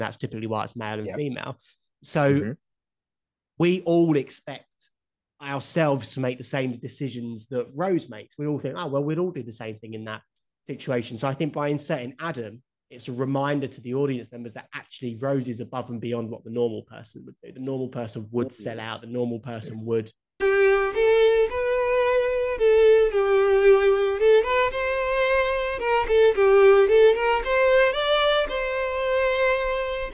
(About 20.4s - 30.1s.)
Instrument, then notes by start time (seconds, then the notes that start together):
violin
20.40 G4
20.94 A4
21.50 B4
22.57 A4
23.11 G4
24.19 A4
24.43 B4
24.71 C5
25.79 A#4
26.08 A4
26.35 G4
26.88 A4
27.15 A#4
27.44 C5
27.92 D5
28.48 C5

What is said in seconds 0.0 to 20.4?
That's typically why it's male and Yep. female. So Mhm. we all expect ourselves to make the same decisions that Rose makes. We all think, oh well, we'd all do the same thing in that situation. So I think by inserting Adam, it's a reminder to the audience members that actually Rose is above and beyond what the normal person would do. The normal person would sell out. The normal person would,